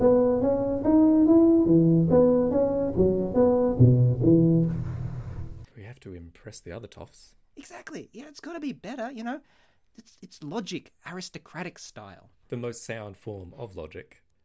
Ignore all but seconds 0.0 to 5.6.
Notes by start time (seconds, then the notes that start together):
0.00 B3
0.41 C#4
0.84 D#4
1.26 E4
1.65 E3
2.10 B3
2.51 C#4
2.96 F#3
3.34 B3
3.79 B2
4.23 E3